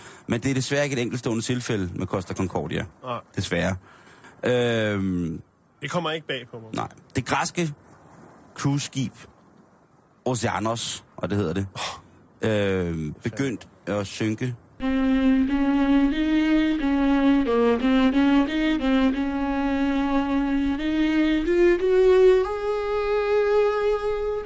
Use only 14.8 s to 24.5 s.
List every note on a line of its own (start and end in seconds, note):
14.80 15.47 C4
15.48 16.12 C#4
16.12 16.78 D#4
16.79 17.46 C#4
17.46 17.79 A#3
17.80 18.12 C4
18.12 18.46 C#4
18.47 18.79 D#4
18.79 19.12 C4
19.14 20.78 C#4
20.78 21.45 D#4
21.45 21.78 F4
21.79 22.44 F#4
22.44 24.44 G#4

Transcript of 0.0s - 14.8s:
Men det er desværre ikke et enkeltstående tilfælde med Costa Concordia. Nej, Desværre. Øhm, det kommer ikke bag på mig. nej. Det græske cruiseskib Oceanos, og det hedder det, øh, begyndt at synke